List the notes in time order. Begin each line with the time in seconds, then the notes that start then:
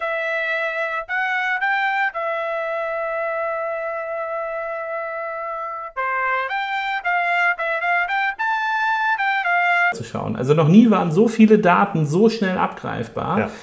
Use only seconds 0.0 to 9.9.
0.00 E5
1.08 F#5
1.60 G5
2.13 E5
5.96 C5
6.49 G5
7.04 F5
7.57 E5
7.81 F5
8.08 G5
8.38 A5
9.18 G5
9.44 F5